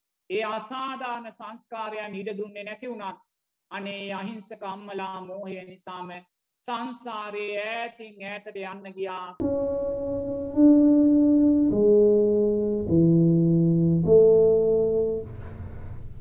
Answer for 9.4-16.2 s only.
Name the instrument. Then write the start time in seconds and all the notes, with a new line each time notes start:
tuba
9.40 C#4
10.54 D4
11.70 G#3
12.88 E3
14.05 A3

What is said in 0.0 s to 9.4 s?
ඒ අසාධාන සංස්කාරයන් ඉඩ දුන්නේ නැති වුණත් අනේ අහිංසක අම්මලා මෝහය නිසාම සංසාරයේ ඈතින් ඈතට යන්න ගියා.